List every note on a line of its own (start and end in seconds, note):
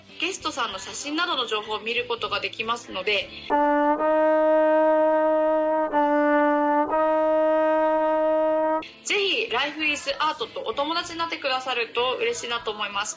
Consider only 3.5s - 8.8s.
3.50 3.98 D4
3.98 5.91 D#4
5.91 6.87 D4
6.90 8.82 D#4